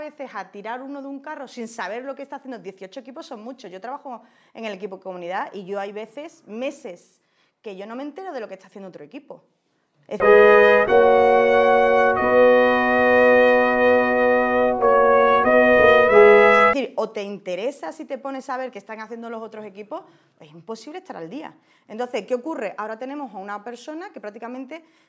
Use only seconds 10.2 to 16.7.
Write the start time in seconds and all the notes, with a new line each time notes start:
10.20 G#3 G#4 B4 D#5
10.86 A#3 F#4 C#5 F#5
12.16 B3 B4 D#5
14.78 A#3 C#5
15.44 B3 B4 D#5
15.78 A#3
16.08 G#3 G#4 E5